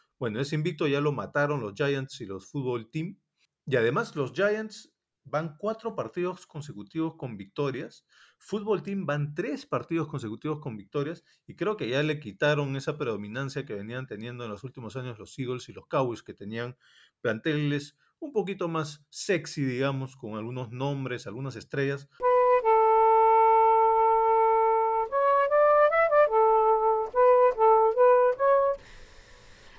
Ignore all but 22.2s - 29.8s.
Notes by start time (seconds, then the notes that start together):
22.20 B4
22.61 A4
25.09 C#5
25.48 D5
25.89 E5
26.09 D5
26.27 A4
27.13 B4
27.55 A4
27.94 B4
28.36 C#5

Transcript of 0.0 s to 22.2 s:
Bueno, ese invicto ya lo mataron los Giants y los Football Team. Y además los Giants van cuatro partidos consecutivos con victorias. Fútbol Team van tres partidos consecutivos con victorias y creo que ya le quitaron esa predominancia que venían teniendo en los últimos años los Eagles y los Cowboys, que tenían planteles un poquito más sexy, digamos, con algunos nombres, algunas estrellas.